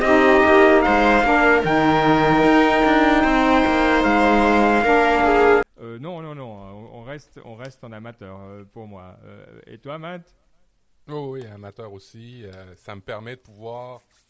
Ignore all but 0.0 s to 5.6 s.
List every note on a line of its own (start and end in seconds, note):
0.00 0.41 C4
0.00 1.23 D#4
0.00 0.84 G4
0.00 0.80 D#5
0.45 0.85 A#3
0.81 1.22 G#3
0.81 1.24 C5
0.81 1.61 F5
1.22 1.62 A#3
1.22 1.63 D4
1.22 3.22 A#4
1.63 2.43 D#3
1.63 4.82 D#4
1.63 4.03 G5
2.43 2.83 D#4
2.85 3.24 D4
3.22 3.64 C4
3.22 4.82 C5
3.66 4.04 A#3
4.03 4.84 G#3
4.03 5.63 F5
4.82 5.63 A#3
4.82 5.62 D4
4.82 5.23 A#4
5.23 5.63 G#4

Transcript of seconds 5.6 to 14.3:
euh, non, non, non, on, on reste, on reste en amateur euh, pour moi. Euh, et toi, Matt? Oh oui, amateur aussi. euh, ça me permet de pouvoir